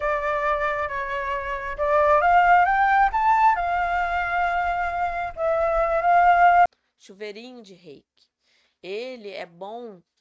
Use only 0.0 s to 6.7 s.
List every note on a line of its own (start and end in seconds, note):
0.00 0.88 D5
0.88 1.77 C#5
1.77 2.21 D5
2.21 2.65 F5
2.65 3.09 G5
3.12 3.55 A5
3.55 5.33 F5
5.36 6.01 E5
6.01 6.66 F5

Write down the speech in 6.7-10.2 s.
Chuveirinho de reiki. Ele é bom,